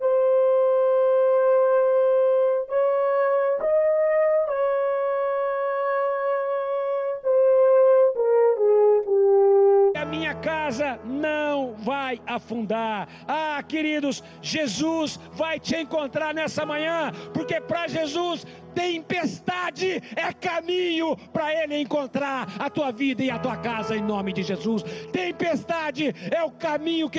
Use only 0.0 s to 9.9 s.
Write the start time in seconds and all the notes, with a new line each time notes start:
0.00 C5
2.68 C#5
3.60 D#5
4.48 C#5
7.23 C5
8.15 A#4
8.57 G#4
9.05 G4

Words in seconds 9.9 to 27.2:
a minha casa não vai afundar. Ah, queridos, Jesus vai te encontrar nessa manhã, porque para Jesus tempestade é caminho para Ele encontrar a tua vida e a tua casa em nome de Jesus. Tempestade é o caminho que